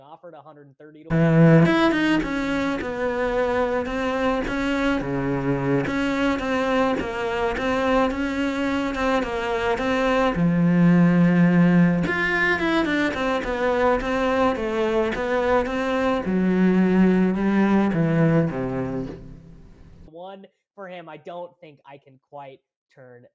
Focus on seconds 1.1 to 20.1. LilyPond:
\new Staff \with { instrumentName = "cello" } { \time 4/4 \tempo 4 = 107 e4 e'8 dis'8 cis'4 b4~ | b4 c'4 cis'4 cis4~ | cis8 cis'4 c'4 ais4 c'8~ | c'8 cis'4. c'8 ais4 c'8~ |
c'8 f2. f'8~ | f'8 e'8 d'8 c'8 b4 c'4 | a4 b4 c'4 fis4~ | fis4 g4 e4 c4 | }